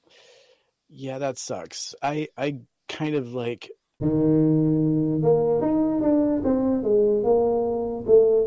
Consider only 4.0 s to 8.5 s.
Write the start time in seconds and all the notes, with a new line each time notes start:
4.00 D#3
5.22 A#3
5.61 D#4
6.01 D4
6.43 C4
6.83 G#3
7.23 A#3
8.06 A3